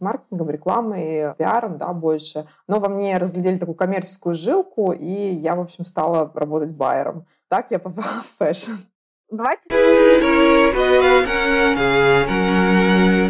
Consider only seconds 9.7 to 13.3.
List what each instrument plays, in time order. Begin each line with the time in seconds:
9.70 cello E4, viola E4, violin G#4 B4
9.95 cello D#4
10.21 cello C#4, violin A#4 C#5
10.71 cello B3, viola F#4, violin B4 D#5
11.00 violin F5
11.24 cello C#4, viola C#4, violin A#4 F#5
11.75 cello C#3, violin G#4 F5
12.26 cello F#3, violin A#4 F#5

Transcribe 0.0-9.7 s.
маркетингом, рекламой, пиаром, да, больше. Но во мне разглядели такую коммерческую жилку, и я, в общем, стала работать байером. Так я попала в фэшн. Давайте